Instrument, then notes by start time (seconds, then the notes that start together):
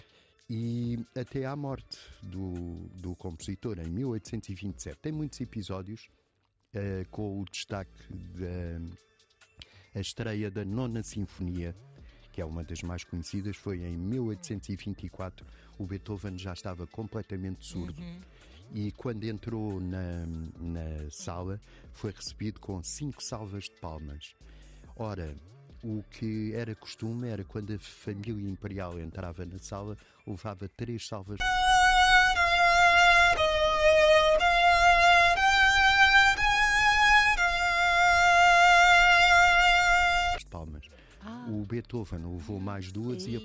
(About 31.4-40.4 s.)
violin
31.40 F#5
32.35 F5
33.36 D#5
34.39 F5
35.36 G5
36.37 G#5
37.37 F5